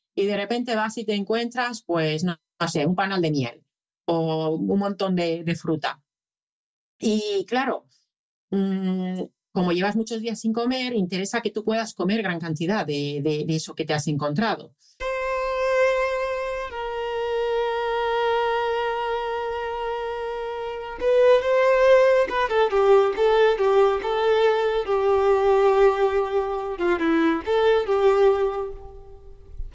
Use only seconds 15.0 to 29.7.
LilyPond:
\new Staff \with { instrumentName = "violin" } { \time 4/4 \tempo 4 = 140 c''1 | ais'1~ | ais'1~ | ais'2 b'4 c''4~ |
c''4 b'8 a'8 g'4 a'4 | g'4 a'2 g'4~ | g'2.~ g'8 f'8 | e'4 a'4 g'2 | }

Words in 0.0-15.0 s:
y de repente vas y te encuentras, pues, no, sé, un panal de miel o un montón de, fruta. Y claro, mmm, como llevas muchos días sin comer, interesa que tú puedas comer gran cantidad de eso que te has encontrado.